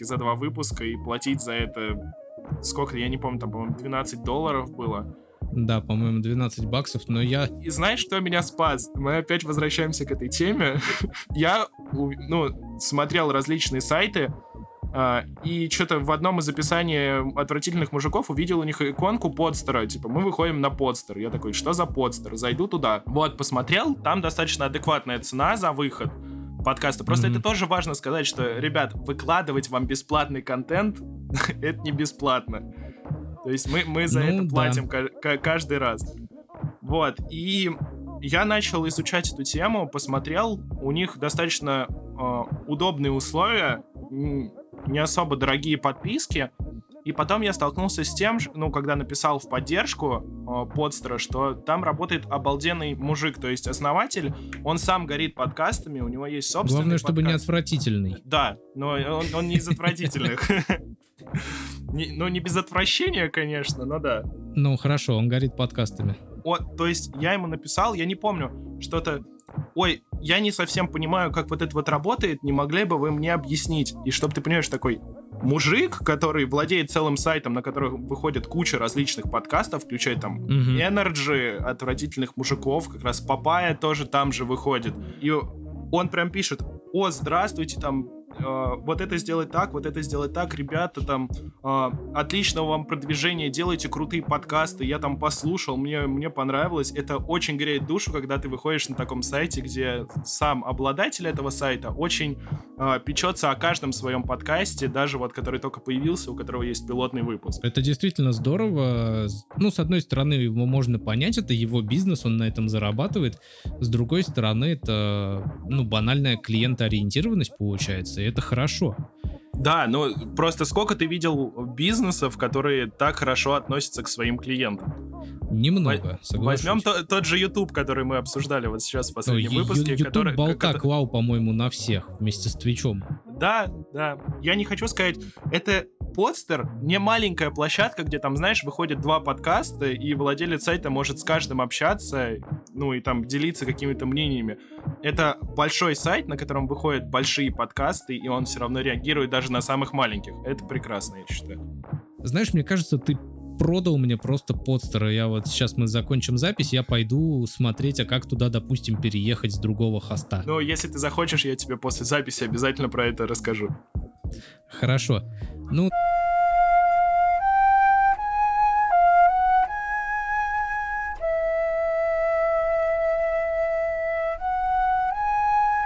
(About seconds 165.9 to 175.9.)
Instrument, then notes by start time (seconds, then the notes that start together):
flute
165.90 F5
167.40 G5
168.16 G#5
168.91 F5
169.28 F#5
169.67 G#5
171.19 E5
174.37 F#5
175.10 G#5